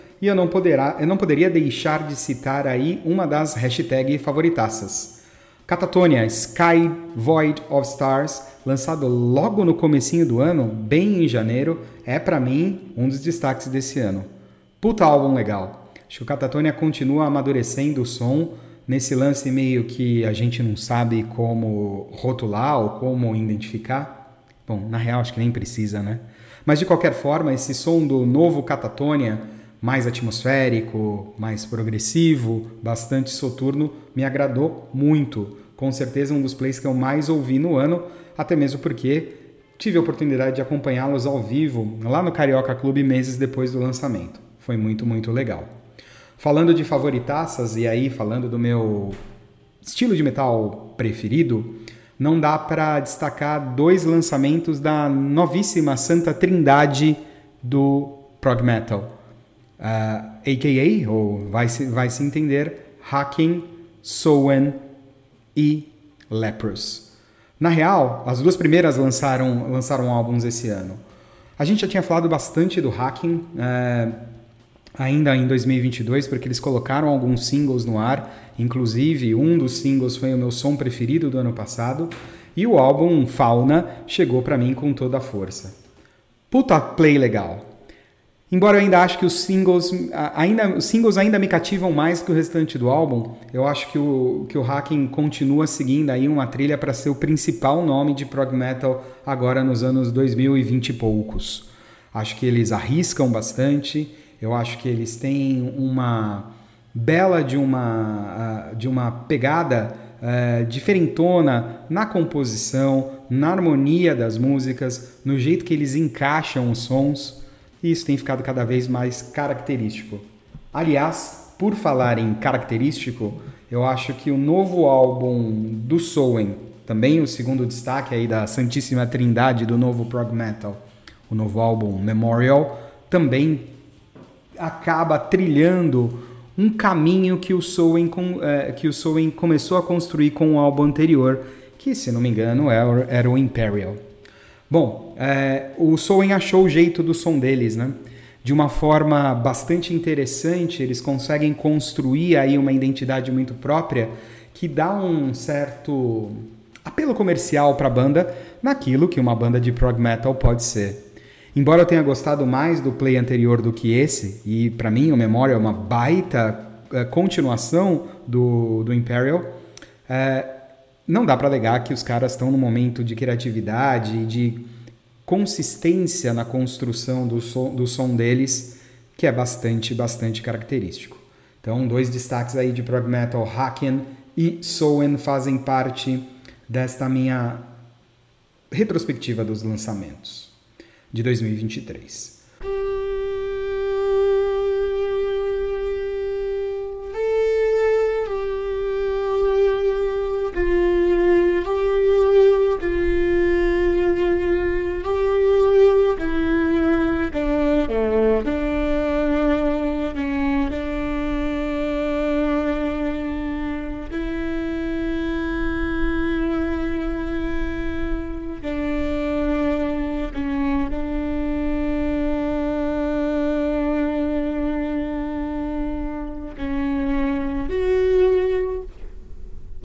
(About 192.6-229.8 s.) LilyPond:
\new Staff \with { instrumentName = "viola" } { \time 4/4 \tempo 4 = 53 g'1 | a'4 g'2 f'4 | g'4 f'2 g'4 | e'4 d'8 a8 d'4. cis'8 |
d'2. e'4~ | e'2. d'4~ | d'8 cis'8 d'2.~ | d'2 cis'4 fis'4 | }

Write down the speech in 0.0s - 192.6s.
e eu não, poderá, eu não poderia deixar de citar aí uma das hashtags favoritaças. Catatonia Sky Void of Stars, lançado logo no comecinho do ano, bem em janeiro, é para mim um dos destaques desse ano. Puta álbum legal. Acho que o Catatonia continua amadurecendo o som nesse lance meio que a gente não sabe como rotular ou como identificar. Bom, na real acho que nem precisa, né? Mas de qualquer forma, esse som do novo Catatonia, mais atmosférico, mais progressivo, bastante soturno, me agradou muito. Com certeza um dos plays que eu mais ouvi no ano, até mesmo porque tive a oportunidade de acompanhá-los ao vivo lá no Carioca Clube meses depois do lançamento. Foi muito, muito legal. Falando de favoritaças e aí falando do meu estilo de metal preferido, não dá para destacar dois lançamentos da novíssima Santa Trindade do prog metal, uh, ah, a.k.a., ou vai se, vai se entender, Hacking, Sowen e Leprous. Na real, as duas primeiras lançaram, lançaram álbuns esse ano. A gente já tinha falado bastante do Hacking, é, ainda em 2022, porque eles colocaram alguns singles no ar, inclusive um dos singles foi o meu som preferido do ano passado, e o álbum Fauna chegou para mim com toda a força. Puta play legal. Embora eu ainda ache que os singles ainda, os singles ainda me cativam mais que o restante do álbum, eu acho que o, que o Hacking continua seguindo aí uma trilha para ser o principal nome de prog metal agora nos anos 2020 e poucos. Acho que eles arriscam bastante, eu acho que eles têm uma bela de uma, de uma pegada uh, diferentona na composição, na harmonia das músicas, no jeito que eles encaixam os sons e isso tem ficado cada vez mais característico. Aliás, por falar em característico, eu acho que o novo álbum do Soen, também o segundo destaque aí da Santíssima Trindade do novo prog metal, o novo álbum Memorial, também acaba trilhando um caminho que o Soen, é, que o Soen começou a construir com o álbum anterior, que se não me engano era, era o Imperial. Bom, é, o Soen achou o jeito do som deles, né? De uma forma bastante interessante, eles conseguem construir aí uma identidade muito própria que dá um certo apelo comercial para a banda naquilo que uma banda de prog metal pode ser. Embora eu tenha gostado mais do play anterior do que esse, e para mim o Memória é uma baita é, continuação do, do Imperial, é, não dá para alegar que os caras estão num momento de criatividade e de consistência na construção do som, do som deles, que é bastante, bastante característico. Então, dois destaques aí de prog metal, Haken e Soen fazem parte desta minha retrospectiva dos lançamentos de 2023.